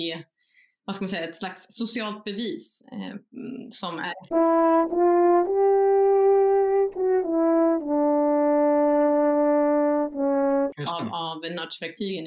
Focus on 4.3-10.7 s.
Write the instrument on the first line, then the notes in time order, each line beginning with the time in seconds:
horn
4.31 E4
4.90 F4
5.45 G4
6.95 F#4
7.23 E4
7.80 D4
10.11 C#4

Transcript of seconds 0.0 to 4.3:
ge vad ska man säga, ett slags socialt bevis eh, som är